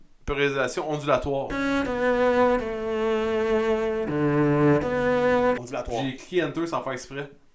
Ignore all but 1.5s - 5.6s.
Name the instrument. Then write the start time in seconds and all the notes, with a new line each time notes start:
cello
1.50 C#4
1.85 B3
2.59 A3
4.08 D3
4.82 B3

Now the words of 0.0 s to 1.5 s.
Périodisation ondulatoire.